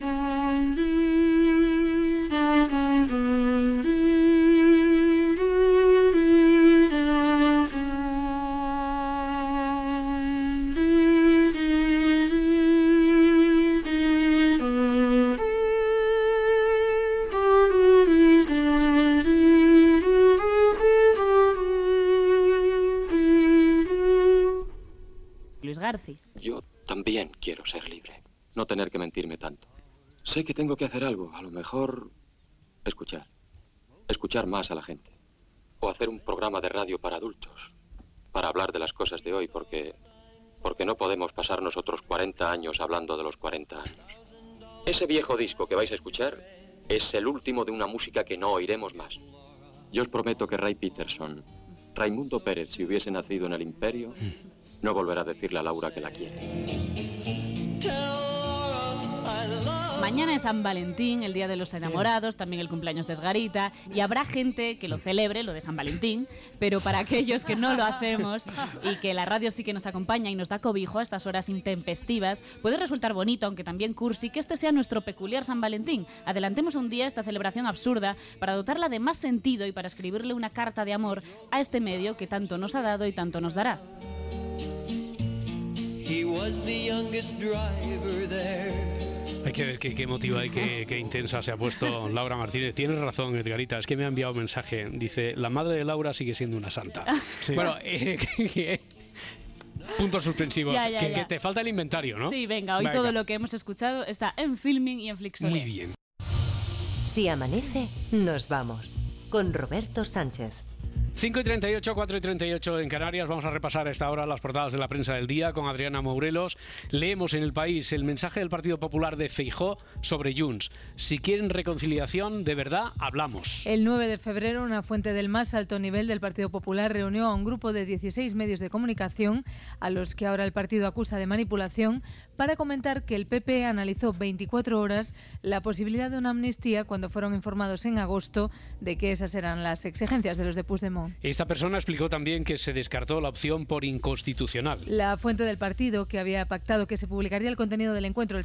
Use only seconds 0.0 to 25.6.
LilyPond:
\new Staff \with { instrumentName = "viola" } { \time 4/4 \tempo 4 = 78 cis'4 e'2 d'8 cis'8 | b4 e'2 fis'4 | e'4 d'4 cis'2~ | cis'2 e'4 dis'4 |
e'2 dis'4 b4 | a'2~ a'8 g'8 fis'8 e'8 | d'4 e'4 fis'8 gis'8 a'8 g'8 | fis'2 e'4 fis'4 | }